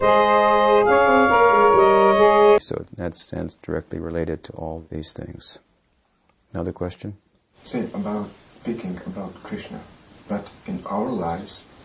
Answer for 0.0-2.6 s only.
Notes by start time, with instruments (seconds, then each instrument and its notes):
0.00 tuba G#3, saxophone G#4 C5, clarinet D#5
0.85 tuba C#4, saxophone C#5, clarinet F5
1.06 tuba C4
1.28 tuba A#3, saxophone A#4
1.50 tuba G#3
1.73 tuba G3, clarinet D#5
2.16 tuba G#3, saxophone G#4